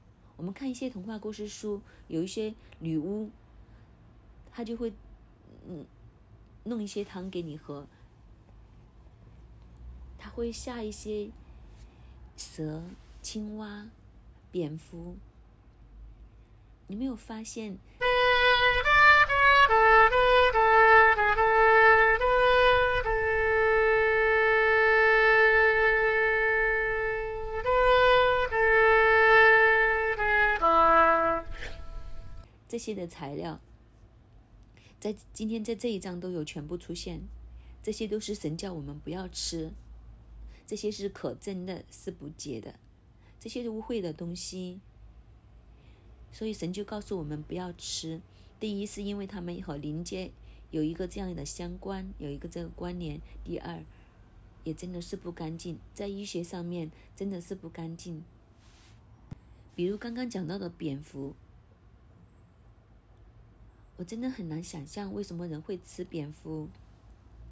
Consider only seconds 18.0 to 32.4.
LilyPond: \new Staff \with { instrumentName = "oboe" } { \time 4/4 \tempo 4 = 143 b'2 d''4 cis''4 | a'4 b'4 a'4. gis'8 | a'2 b'2 | a'1~ |
a'1~ | a'2. b'4~ | b'4 a'2.~ | a'4 gis'4 e'2 | }